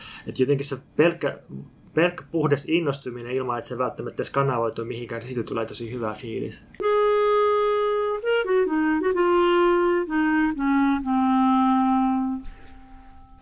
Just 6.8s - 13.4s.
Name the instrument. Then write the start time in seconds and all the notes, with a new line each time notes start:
clarinet
6.80 G#4
8.22 A#4
8.44 F#4
8.66 D#4
9.01 F#4
9.14 F4
10.06 D#4
10.55 C#4
11.02 C4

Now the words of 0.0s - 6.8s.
että jotenkin se pelkkä, pelkkä puhdas innostuminen ilman, että se välttämättä edes kanavoituu mihinkään, niin siitä tulee tosi hyvä fiilis.